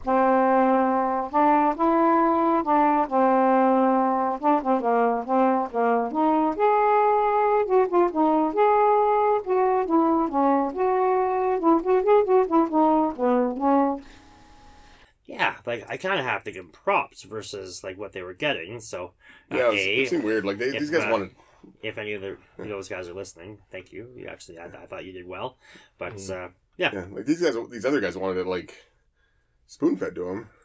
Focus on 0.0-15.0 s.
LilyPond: \new Staff \with { instrumentName = "saxophone" } { \time 4/4 \tempo 4 = 137 c'2. d'4 | e'2 d'4 c'4~ | c'2 d'8 c'8 ais4 | c'4 ais4 dis'4 gis'4~ |
gis'4. fis'8 f'8 dis'4 gis'8~ | gis'4. fis'4 e'4 cis'8~ | cis'8 fis'2 e'8 fis'8 gis'8 | fis'8 e'8 dis'4 b4 cis'4 | }